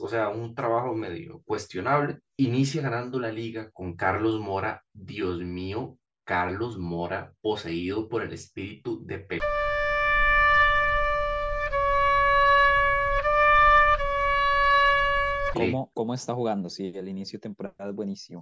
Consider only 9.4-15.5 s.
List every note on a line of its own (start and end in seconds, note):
9.40 11.70 D5
11.70 13.23 C#5
13.23 13.97 D5
13.97 15.51 C#5